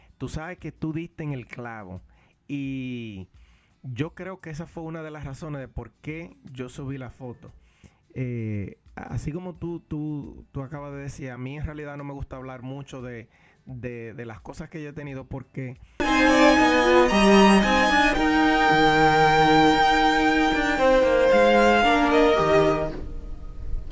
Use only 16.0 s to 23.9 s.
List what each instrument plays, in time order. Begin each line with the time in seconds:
16.00 cello C4, viola D#4, violin C5 G#5
16.29 violin D5
16.57 cello B3, violin D#5
16.82 viola F4
17.08 cello G3, viola G4, violin A#5
17.62 cello C4, viola D#4, violin G#5
17.90 cello D4
18.14 cello D#4, violin A#4 G5
18.71 cello D#3
19.73 cello D#4
20.54 cello D4
20.77 cello C4, violin C5
21.02 cello A#3
21.30 cello G#3, violin F5
21.82 cello A#3, viola D4, violin A#4
22.11 violin D#5
22.35 cello D#3, viola G4